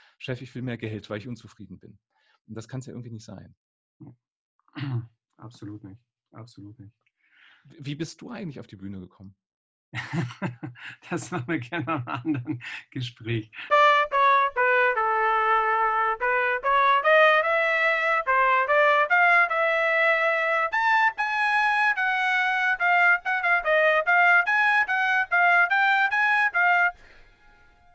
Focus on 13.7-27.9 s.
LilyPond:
\new Staff \with { instrumentName = "trumpet" } { \time 4/4 \tempo 4 = 145 d''4 cis''4 b'4 a'4~ | a'2 b'4 cis''4 | dis''4 e''2 c''4 | d''4 f''4 e''2~ |
e''4 a''4 gis''2 | fis''2 f''4 fis''8 f''8 | dis''4 f''4 gis''4 fis''4 | f''4 g''4 gis''4 f''4 | }